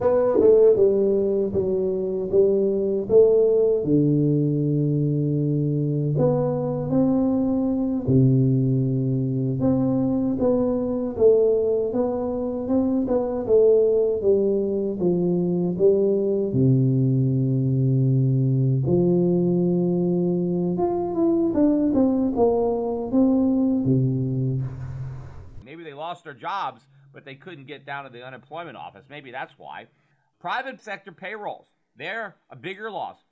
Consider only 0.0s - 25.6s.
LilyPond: \new Staff \with { instrumentName = "tuba" } { \time 4/4 \tempo 4 = 78 b8 a8 g4 fis4 g4 | a4 d2. | b4 c'4. c4.~ | c8 c'4 b4 a4 b8~ |
b8 c'8 b8 a4 g4 f8~ | f8 g4 c2~ c8~ | c8 f2~ f8 f'8 e'8 | d'8 c'8 ais4 c'4 c4 | }